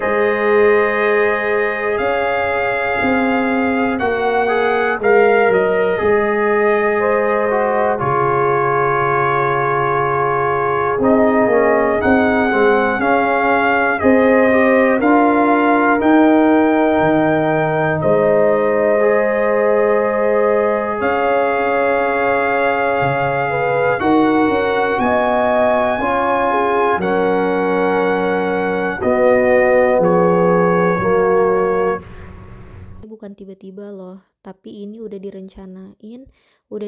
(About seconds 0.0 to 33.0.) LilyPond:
<<
  \new Staff \with { instrumentName = "trumpet" } { \time 4/4 \tempo 4 = 60 dis''2 f''2 | fis''4 f''8 dis''2~ dis''8 | cis''2. dis''4 | fis''4 f''4 dis''4 f''4 |
g''2 dis''2~ | dis''4 f''2. | fis''4 gis''2 fis''4~ | fis''4 dis''4 cis''2 | }
  \new Staff \with { instrumentName = "horn" } { \time 4/4 c''2 cis''2~ | cis''2. c''4 | gis'1~ | gis'2 c''4 ais'4~ |
ais'2 c''2~ | c''4 cis''2~ cis''8 b'8 | ais'4 dis''4 cis''8 gis'8 ais'4~ | ais'4 fis'4 gis'4 fis'4 | }
  \new Staff \with { instrumentName = "trombone" } { \time 4/4 gis'1 | fis'8 gis'8 ais'4 gis'4. fis'8 | f'2. dis'8 cis'8 | dis'8 c'8 cis'4 gis'8 g'8 f'4 |
dis'2. gis'4~ | gis'1 | fis'2 f'4 cis'4~ | cis'4 b2 ais4 | }
  \new Staff \with { instrumentName = "tuba" } { \time 4/4 gis2 cis'4 c'4 | ais4 gis8 fis8 gis2 | cis2. c'8 ais8 | c'8 gis8 cis'4 c'4 d'4 |
dis'4 dis4 gis2~ | gis4 cis'2 cis4 | dis'8 cis'8 b4 cis'4 fis4~ | fis4 b4 f4 fis4 | }
>>